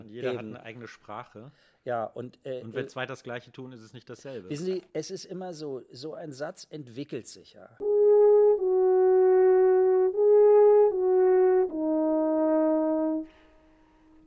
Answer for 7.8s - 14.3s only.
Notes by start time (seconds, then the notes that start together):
7.80 G#4
8.58 F#4
10.13 G#4
10.90 F#4
11.69 D#4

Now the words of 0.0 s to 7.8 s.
Ne? Jeder eben. hat eine eigene Sprache. Ja, und. Äh, und wenn zwei das Gleiche tun, ist es nicht dasselbe. Wissen Sie, es ist immer so, so ein Satz entwickelt sich ja.